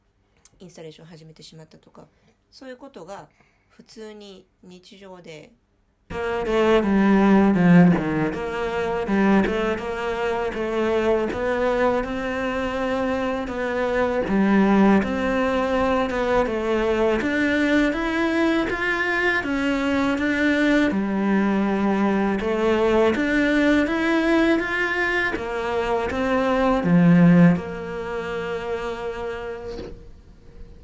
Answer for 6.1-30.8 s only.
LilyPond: \new Staff \with { instrumentName = "cello" } { \time 4/4 \tempo 4 = 81 ais8 a8 g4 f8 dis8 ais4 | g8 a8 ais4 a4 b4 | c'2 b4 g4 | c'4. b8 a4 d'4 |
e'4 f'4 cis'4 d'4 | g2 a4 d'4 | e'4 f'4 ais4 c'4 | f4 ais2. | }